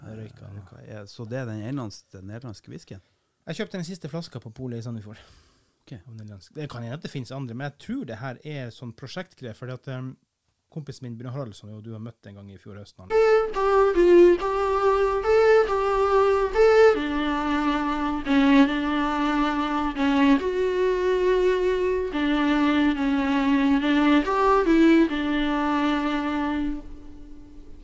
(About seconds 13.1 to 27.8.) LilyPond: \new Staff \with { instrumentName = "viola" } { \time 4/4 \tempo 4 = 140 a'4 g'4 f'4 g'4~ | g'4 a'4 g'2 | a'4 d'2. | cis'4 d'2. |
cis'4 fis'2.~ | fis'4 d'2 cis'4~ | cis'4 d'4 g'4 e'4 | d'1 | }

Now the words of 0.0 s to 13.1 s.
røyka, røyka. Ja, Så det er den nederlandske whiskyen? Jeg kjøpte den siste flaska på polet i Sandefjord. Okay. Det kan hende det finnes andre, men jeg tror det her er sånn prosjektgreie. fordi at um, kompisen min Bjørn Harald, som jo du har møtt en gang i fjor høst, han